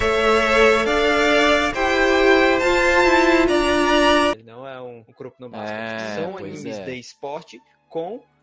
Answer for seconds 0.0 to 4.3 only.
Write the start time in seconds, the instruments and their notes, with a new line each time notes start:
0.00 cello A3, viola A4, violin C#5 E5
0.85 cello D4, violin D5 F5
1.73 cello E4, viola G4, violin C5 G5
2.59 cello F4, viola F4, violin A5
3.04 cello E4
3.47 cello D4, violin D5 A#5